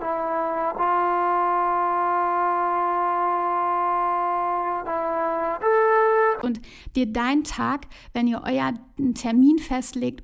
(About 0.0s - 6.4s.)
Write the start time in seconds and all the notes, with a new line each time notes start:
0.00 E4
0.78 F4
4.85 E4
5.61 A4